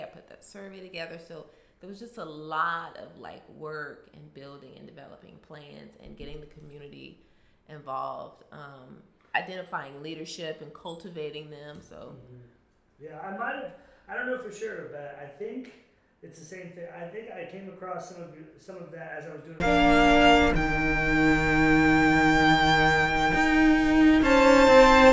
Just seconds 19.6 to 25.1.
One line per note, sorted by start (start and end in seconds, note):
19.60 20.52 A#3
19.60 20.53 D4
19.60 24.22 A#4
19.60 20.52 F5
20.53 23.32 D#3
20.53 25.13 D#4
20.53 24.23 G5
23.33 24.22 D#4
24.22 24.67 C#4
24.22 25.13 C5
24.22 25.13 A5
24.67 25.13 C4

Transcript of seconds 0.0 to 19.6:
I put that survey together. So there was just a lot of like work and building and developing plans and getting the community involved, um, identifying leadership and cultivating them. So Yeah, I might have. I don't know for sure, but I think it's the same thing. I think I came across some of you- some of that as I was doing